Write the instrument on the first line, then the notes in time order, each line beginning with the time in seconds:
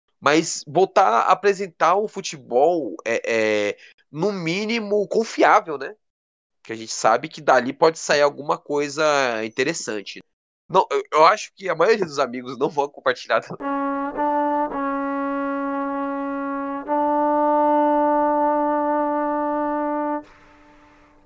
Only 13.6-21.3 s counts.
trombone
13.60 C#4
14.16 D4
14.72 C#4
16.86 D4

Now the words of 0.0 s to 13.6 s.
Mas voltar a apresentar um futebol é, é, no mínimo confiável, né? Que a gente sabe que dali pode sair alguma coisa interessante. Não, eu, eu acho que a maioria dos amigos não vão compartilhar